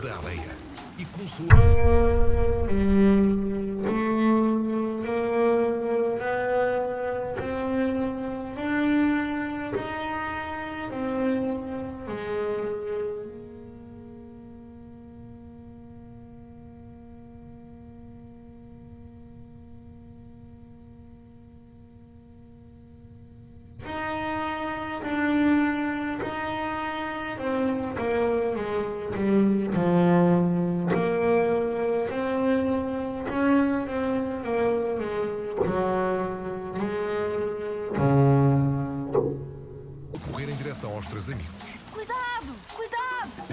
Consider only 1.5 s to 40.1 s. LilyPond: \new Staff \with { instrumentName = "double bass" } { \time 4/4 \tempo 4 = 51 ais4 g4 a4 ais4 | b4 c'4 d'4 dis'4 | c'4 gis4 ais2~ | ais1~ |
ais2. dis'4 | d'4 dis'4 c'8 ais8 gis8 g8 | f4 ais4 c'4 cis'8 c'8 | ais8 gis8 fis4 gis4 cis4 | }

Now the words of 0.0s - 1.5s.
da areia e começou